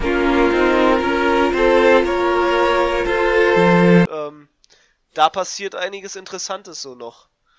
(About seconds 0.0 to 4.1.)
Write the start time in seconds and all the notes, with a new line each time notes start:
0.00 A#3 C#4 F4 A#4
0.51 C4 D#4
0.98 C#4 F4 A#4
1.52 C4 A4 C5
2.03 A#3 A#4 C#5
3.04 F4 A4 C5
3.56 F3